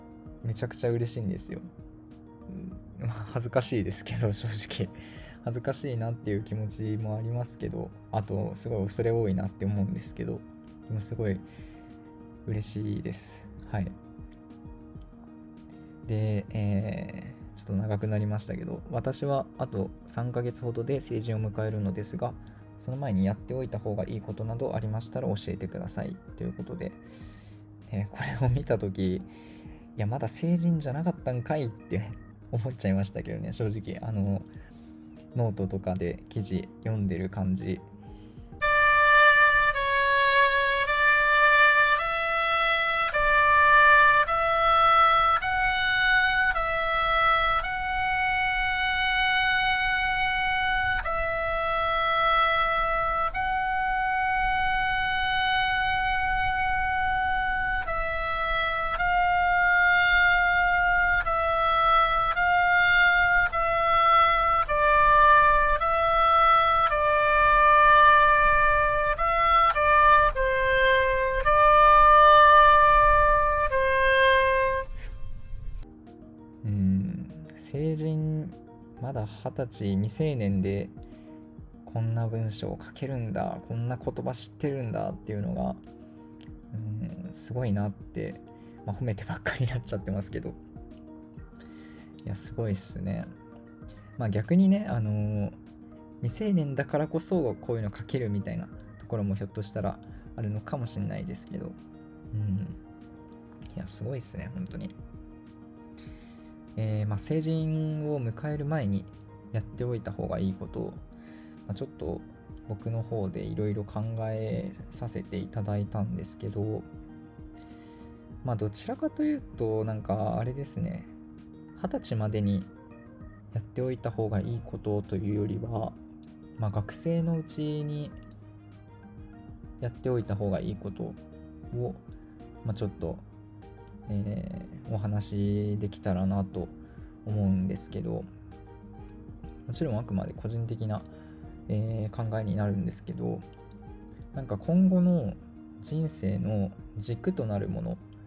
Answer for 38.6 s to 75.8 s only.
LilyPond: \new Staff \with { instrumentName = "oboe" } { \time 4/4 \tempo 4 = 53 d''4 cis''4 d''4 e''4 | d''4 e''4 fis''4 e''4 | fis''2. e''4~ | e''4 fis''2.~ |
fis''4 e''4 f''2 | e''4 f''4 e''4 d''4 | e''4 d''2 e''8 d''8 | c''4 d''2 c''4 | }